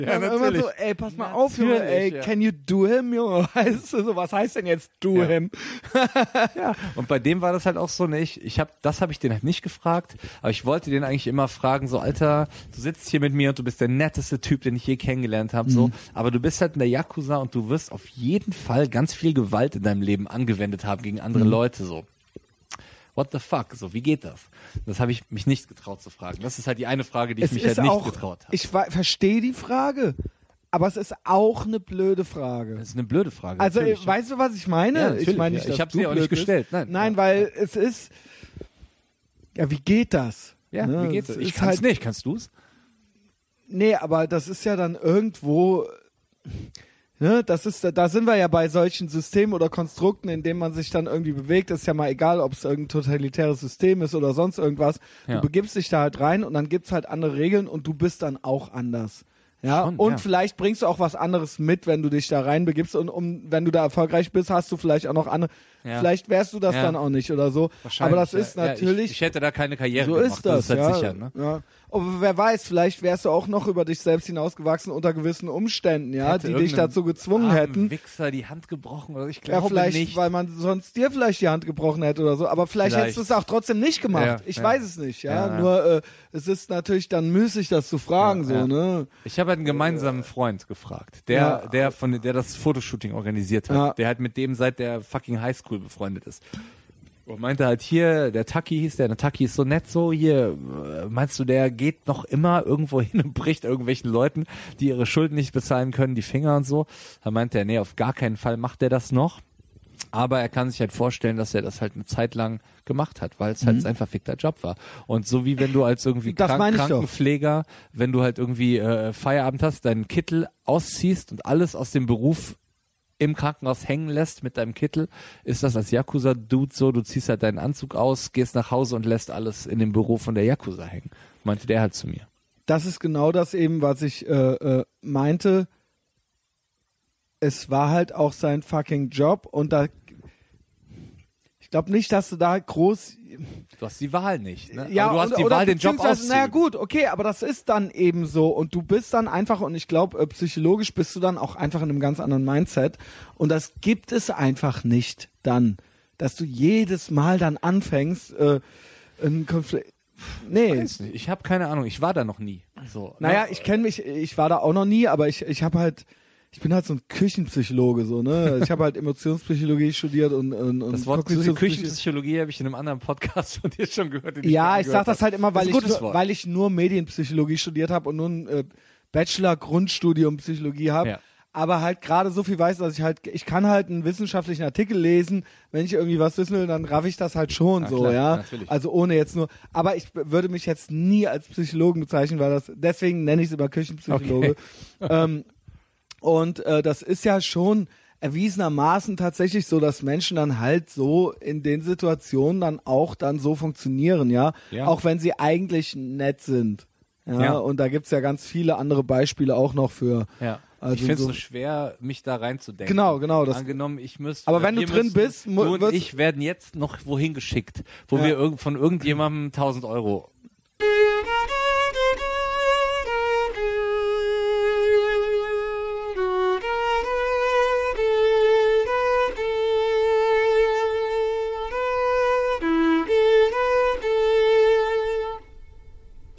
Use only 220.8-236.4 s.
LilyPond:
\new Staff \with { instrumentName = "violin" } { \time 4/4 \tempo 4 = 132 gis'4 ais'8 cis''4 c''8 cis''4~ | cis''4 ais'4 gis'2~ | gis'2.~ gis'8. fis'16~ | fis'8. ais'4 b'2 a'16~ |
a'4.~ a'16 b'4 a'4~ a'16~ | a'1 | b'2 e'4 a'4 | b'4 a'2. | }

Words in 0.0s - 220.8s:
Ja, und dann immer natürlich. so, ey, pass mal auf, Junge, ey, Natürlich, ja. can you do him, Junge? Weißt du, so, was heißt denn jetzt do Ja. him? Ja, und bei dem war das halt auch so nicht. Ich habe, das habe ich den halt nicht gefragt, aber ich wollte den eigentlich immer fragen, so Alter, du sitzt hier mit mir und du bist der netteste Typ, den ich je kennengelernt habe, Mhm. so, aber du bist halt in der Yakuza und du wirst auf jeden Fall ganz viel Gewalt in deinem Leben angewendet haben gegen andere Mhm. Leute, so. What the fuck? So, wie geht das? Das habe ich mich nicht getraut zu fragen. Das ist halt die eine Frage, die ich Es mich ist halt nicht auch, getraut habe. ich verstehe die Frage, aber es ist auch eine blöde Frage. Das ist eine blöde Frage. Also, natürlich. äh, weißt du, was ich meine? Ja, ich meine nicht, ja. Ich dass hab du sie auch nicht gestellt, nein. Nein, Ja. weil es ist, ja, wie geht das? ja, Ne, wie geht es das? Ich ist kann's halt- nicht. Kannst du's? Nee, aber das ist ja dann irgendwo, ne, das ist, da sind wir ja bei solchen Systemen oder Konstrukten, in denen man sich dann irgendwie bewegt. ist ja mal egal, ob es irgendein totalitäres System ist oder sonst irgendwas. Ja. Du begibst dich da halt rein und dann gibt's halt andere Regeln und du bist dann auch anders. Ja, Schon, und ja. vielleicht bringst du auch was anderes mit, wenn du dich da reinbegibst und um, wenn du da erfolgreich bist, hast du vielleicht auch noch andere, Ja. vielleicht wärst du das Ja. dann auch nicht oder so. Aber das ist natürlich, ich, ich hätte da keine Karriere so gemacht. ist das, ist halt sicher, ne? ja. Aber wer weiß, vielleicht wärst du auch noch über dich selbst hinausgewachsen unter gewissen Umständen, ja, Hätte die dich dazu gezwungen hätten. Wichser die Hand gebrochen oder ich Ja, glaube vielleicht, nicht. weil man sonst dir vielleicht die Hand gebrochen hätte oder so. Aber vielleicht, Vielleicht. hättest du es auch trotzdem nicht gemacht. Ja, ich ja. weiß es nicht, ja. Ja, ja. Nur äh, es ist natürlich dann müßig, das zu fragen, Ja, so, ja. ne? Ich habe halt einen gemeinsamen Freund gefragt, der, Ja. der von, der das Fotoshooting organisiert hat, Ja. der halt mit dem seit der fucking Highschool befreundet ist. Und meinte halt hier, der Taki hieß der, der Taki ist so nett so, hier, äh, meinst du, der geht noch immer irgendwo hin und bricht irgendwelchen Leuten, die ihre Schulden nicht bezahlen können, die Finger und so. Da meinte er, nee, auf gar keinen Fall macht er das noch. Aber er kann sich halt vorstellen, dass er das halt eine Zeit lang gemacht hat, weil es halt sein verfickter Job war. Und so wie wenn du als irgendwie Krank ich doch. Krankenpfleger, wenn du halt irgendwie äh, Feierabend hast, deinen Kittel ausziehst und alles aus dem Beruf im Krankenhaus hängen lässt mit deinem Kittel, ist das als Yakuza-Dude so, du ziehst halt deinen Anzug aus, gehst nach Hause und lässt alles in dem Büro von der Yakuza hängen. Meinte der halt zu mir. Das ist genau das eben, was ich äh, äh, meinte. Es war halt auch sein fucking Job und da ich glaube nicht, dass du da groß Du hast die Wahl nicht. Ne? ja, Aber du hast und- die oder Wahl, den Job auszuüben. Naja gut, okay, aber das ist dann eben so und du bist dann einfach und ich glaube äh, psychologisch bist du dann auch einfach in einem ganz anderen Mindset und das gibt es einfach nicht dann, dass du jedes Mal dann anfängst äh, einen Konflikt. Nee, Weiß nicht. Ich habe keine Ahnung. Ich war da noch nie. So, naja, ne? ich kenne mich, ich war da auch noch nie, aber ich ich habe halt ich bin halt so ein Küchenpsychologe so, ne? Ich habe halt Emotionspsychologie studiert und und, und Das Wort Küchenpsychologie habe ich in einem anderen Podcast von dir schon gehört. Ja, mal ich sag das halt immer, weil Das ich, nur, weil ich nur Medienpsychologie studiert habe und nur ein äh, Bachelor Grundstudium Psychologie habe. Ja. Aber halt gerade so viel weiß, dass ich halt, ich kann halt einen wissenschaftlichen Artikel lesen, wenn ich irgendwie was wissen will, dann raff ich das halt schon Na so, klar, ja. natürlich. Also ohne jetzt nur, aber ich würde mich jetzt nie als Psychologen bezeichnen, weil das, deswegen nenne ich es immer Küchenpsychologe. Ähm, und äh, das ist ja schon erwiesenermaßen tatsächlich so, dass Menschen dann halt so in den Situationen dann auch dann so funktionieren, ja. Ja. Auch wenn sie eigentlich nett sind. Ja, Ja. und da gibt's ja ganz viele andere Beispiele auch noch für. Ja. Also ich finde es so- so schwer, mich da reinzudenken. Genau, genau, das- Angenommen, ich müsste. Aber wenn du wir drin bist, du und ich werden jetzt noch wohin geschickt, wo Ja. wir irgend, von irgendjemandem 1000 Euro